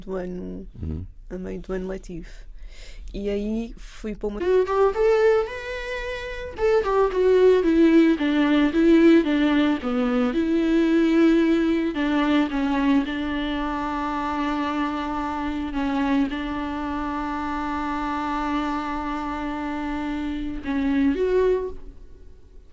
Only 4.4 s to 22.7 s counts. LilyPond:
\new Staff \with { instrumentName = "viola" } { \time 4/4 \tempo 4 = 111 fis'8 g'8 a'4 b'2 | a'8 g'8 fis'4 e'4 d'4 | e'4 d'4 b4 e'4~ | e'2 d'4 cis'4 |
d'1~ | d'4 cis'4 d'2~ | d'1~ | d'2 cis'4 fis'4 | }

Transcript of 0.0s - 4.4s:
do ano Uhum. a meio do ano letivo. E aí fui para uma